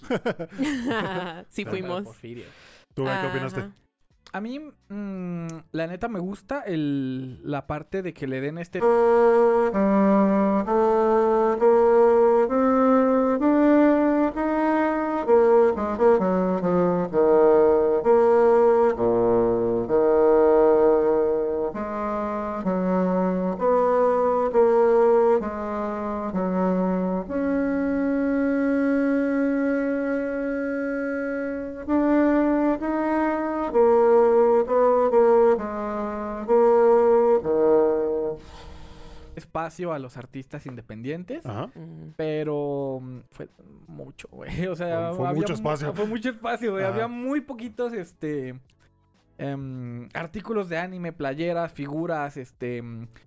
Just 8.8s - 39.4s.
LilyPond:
\new Staff \with { instrumentName = "bassoon" } { \time 4/4 \tempo 4 = 65 ais4 g4 a4 ais4 | c'4 d'4 dis'4 ais8 gis16 ais16 | fis8 f8 dis4 ais4 ais,4 | dis2 gis4 fis4 |
b4 ais4 gis4 fis4 | cis'1~ | cis'4 d'4 dis'4 ais4 | b8 ais8 gis4 ais4 dis4 | }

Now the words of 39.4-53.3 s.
espacio a los artistas independientes. Ajá. Mm. Pero mm, fue mucho, güey. O sea, Fue- fue había mucho mu- espacio. Fue mucho espacio, güey. Había muy poquitos, este... em, artículos de anime, playeras, figuras, este...